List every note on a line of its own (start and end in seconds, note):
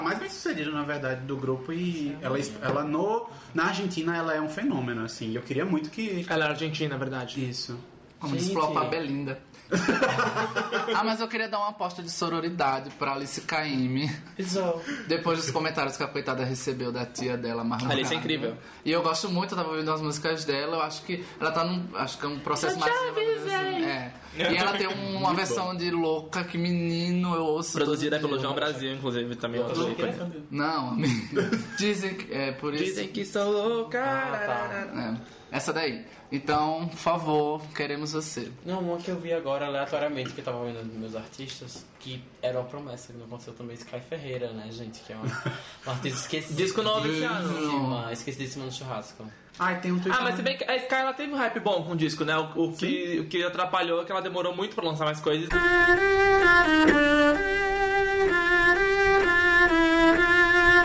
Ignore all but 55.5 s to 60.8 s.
55.52 55.97 F4
55.97 56.42 G4
56.42 56.64 F4
56.64 56.88 D#4
56.91 57.35 D4
57.35 58.28 G4
58.29 58.76 F4
58.76 59.22 G4
59.23 59.69 F4
59.69 60.15 E4
60.16 60.84 F4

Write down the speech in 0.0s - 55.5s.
mais bem sucedida, na verdade, do grupo. E ela, ela no, na Argentina, ela é um fenômeno, assim. Eu queria muito que... Ela é argentina, na verdade. Isso. Vamos Gente. flopar a Belinda. ah, mas eu queria dar uma aposta de sororidade pra Alice Caymmi. Depois dos comentários que a coitada recebeu da tia dela, Marmorada. Alice é incrível. E eu gosto muito, eu tava ouvindo as músicas dela, eu acho que ela tá num. Acho que é um processo mais. Assim, é. E ela tem um- uma versão de louca que menino eu ouço. Produzida pelo. João Brasil, inclusive, também. outro ícone. Não, amigo. Dizem que. É por isso. Dizem que sou louca. É, essa daí. Então, por favor, queremos você. Não, uma que eu vi agora aleatoriamente, que eu tava vendo meus artistas, que era uma promessa, que não aconteceu também, Sky Ferreira, né, gente? Que é uma, uma artista esquecidíssima. Disco novo esse ano. Esquecidíssima no churrasco. Ai, tem um tweet. Ah, mas se bem que a Sky ela teve um hype bom com o disco, né? O, o que, o que atrapalhou é que ela demorou muito pra lançar mais coisas